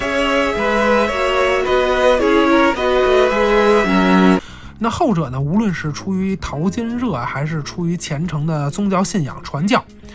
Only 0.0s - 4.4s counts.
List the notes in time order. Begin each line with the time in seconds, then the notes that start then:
0.00 C#4 G#4 C#5 E5
0.56 G#3 B4
1.07 A#3 F#4 C#5
1.64 B3 B4 D#5
2.18 C#4 E4 G#4 C#5
2.51 A#4
2.74 B3 F#4 B4 D#5
3.04 A3
3.29 G#3 G#4 E5
3.85 F#3 C#4 A#4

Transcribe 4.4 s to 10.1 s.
那后者呢，无论是出于淘金热，还是出于虔诚的宗教信仰传教，